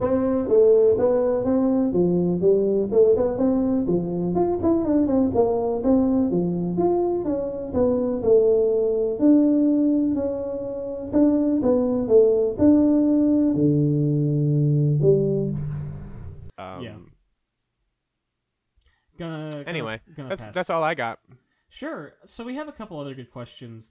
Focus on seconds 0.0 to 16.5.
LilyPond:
\new Staff \with { instrumentName = "tuba" } { \time 4/4 \tempo 4 = 124 c'4 a4 b4 c'4 | f4 g4 a8 b8 c'4 | f4 f'8 e'8 d'8 c'8 ais4 | c'4 f4 f'4 cis'4 |
b4 a2 d'4~ | d'4 cis'2 d'4 | b4 a4 d'2 | d2. g4 | }